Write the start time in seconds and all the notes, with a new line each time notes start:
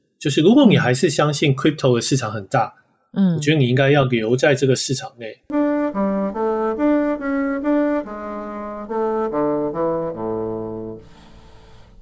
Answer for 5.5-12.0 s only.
5.50 D4
5.93 G3
6.33 A3
6.76 D4
7.19 C#4
7.62 D4
8.04 G#3
8.88 A3
9.30 D3
9.72 E3
10.13 A2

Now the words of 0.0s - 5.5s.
就是如果你还是相信 crypto 的市场很大，嗯，我觉得你应该要留在这个市场内。